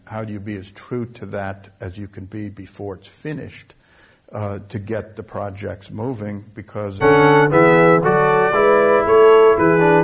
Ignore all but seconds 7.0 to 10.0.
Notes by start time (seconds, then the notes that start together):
7.00 D3 C#4 A4 F#5
7.50 E3 B3 G#4 E5
8.01 F#3 F#4 A4 D5
8.52 G#3 E4 B4
9.06 A3 A4 C#5
9.57 E3 G#4 B4
9.79 D4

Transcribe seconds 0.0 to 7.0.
how do you be as true to that as you can be before it's finished uh, to get the projects moving because